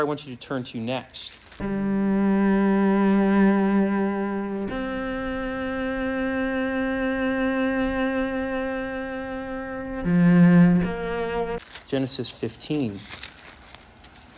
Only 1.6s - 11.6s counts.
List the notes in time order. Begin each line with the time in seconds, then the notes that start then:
1.60 G3
4.69 C4
10.04 F3
10.84 A#3